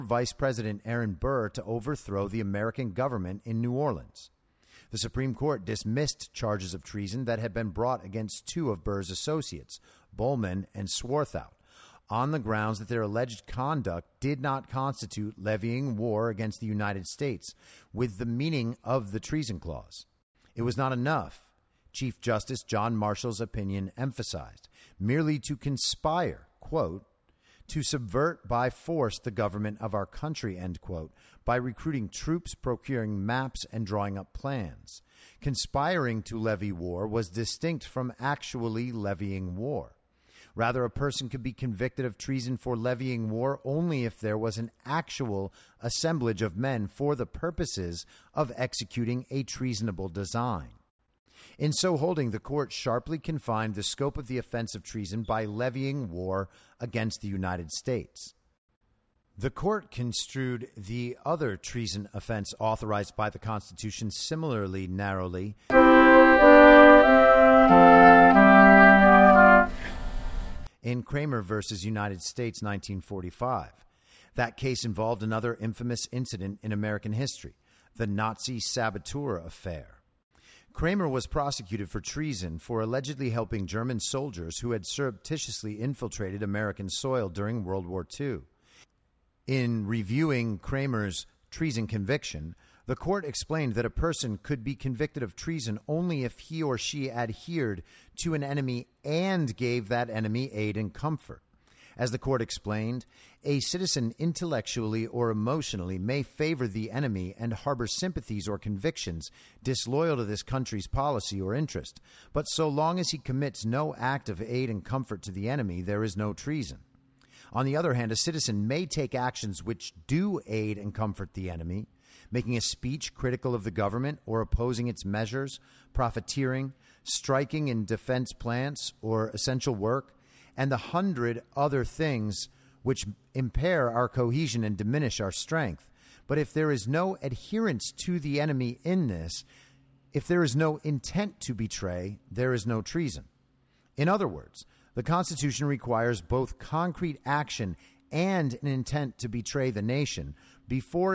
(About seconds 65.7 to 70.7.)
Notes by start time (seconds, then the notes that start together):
65.70 C4 E4 G4 C5
66.38 B3 D4 D5
67.02 C4 E5
67.68 F3 A4 F5
68.32 G3 G4 E5
68.99 B3 D5
69.34 F4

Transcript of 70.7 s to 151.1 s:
in Cramer v. United States 1945. That case involved another infamous incident in American history, the Nazi saboteur affair. Cramer was prosecuted for treason for allegedly helping German soldiers who had surreptitiously infiltrated American soil during World War II. In reviewing Cramer's treason conviction, the court explained that a person could be convicted of treason only if he or she adhered to an enemy and gave that enemy aid and comfort. As the court explained, a citizen intellectually or emotionally may favor the enemy and harbor sympathies or convictions disloyal to this country's policy or interest, but so long as he commits no act of aid and comfort to the enemy, there is no treason. On the other hand, a citizen may take actions which do aid and comfort the enemy, making a speech critical of the government or opposing its measures, profiteering, striking in defense plants or essential work, and the hundred other things which impair our cohesion and diminish our strength. But if there is no adherence to the enemy in this, if there is no intent to betray, there is no treason. In other words, the Constitution requires both concrete action and an intent to betray the nation before